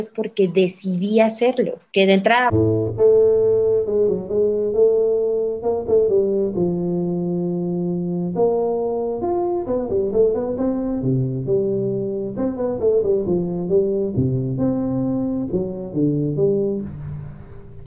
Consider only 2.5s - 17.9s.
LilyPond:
\new Staff \with { instrumentName = "tuba" } { \time 4/4 \tempo 4 = 134 a,4 a2 gis8 fis8 | gis4 a2 ais8 a8 | g4 f2.~ | f4 ais2 f'4 |
b8 g8 a8 b8 c'4 c4 | g2 c'8 b8 a8 g8 | f4 g4 c4 c'4~ | c'4 fis4 d4 g4 | }